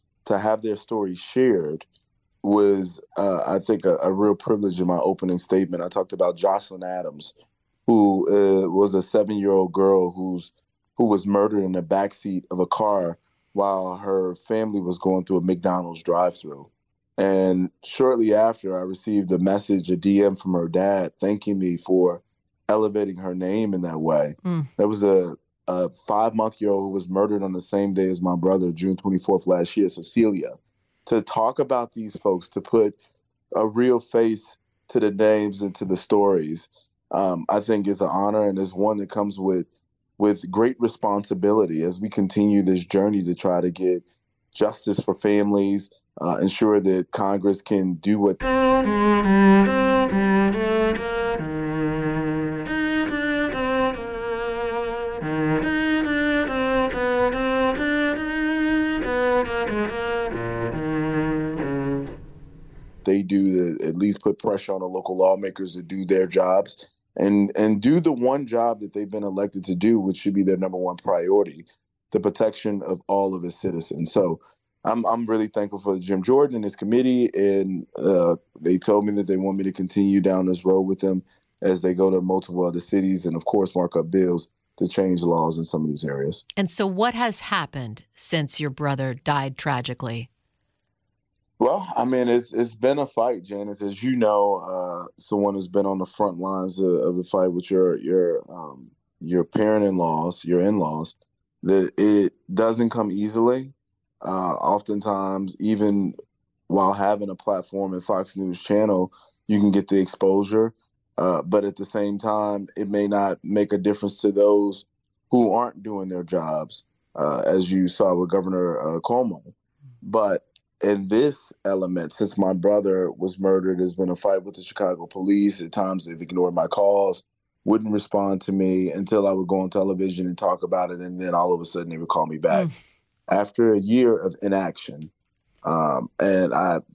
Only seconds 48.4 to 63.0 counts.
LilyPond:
\new Staff \with { instrumentName = "cello" } { \time 4/4 \tempo 4 = 141 c'4 gis4 g4 c'4 | g4 a4 ais4 dis4~ | dis2 dis'4 d'4 | c'4 ais2. |
dis4 dis'4 d'4 c'4 | b4 c'4 d'4 dis'4~ | dis'4 b4 ais8 gis8 ais4 | ais,4 dis2 cis4 | }